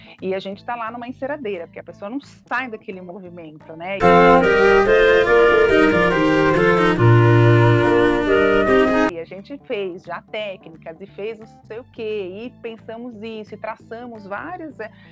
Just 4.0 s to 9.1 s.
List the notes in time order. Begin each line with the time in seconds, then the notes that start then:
4.00 F3 C4 A4 F5
4.39 G3 G4 A#4 D#5
4.84 A3 F4 C5
5.25 A#3 A#4 D5
5.50 A3
5.68 G3 D#4 D#5
5.91 F3 F4 D5
6.10 D#3 G4 C5
6.55 F3 F4 A4
6.77 D#4
6.96 A#2 D4 F4 A#4
7.83 A#3
8.25 G3 A#4 D#5
8.65 C4 D#4 G4
8.87 D#4 G#4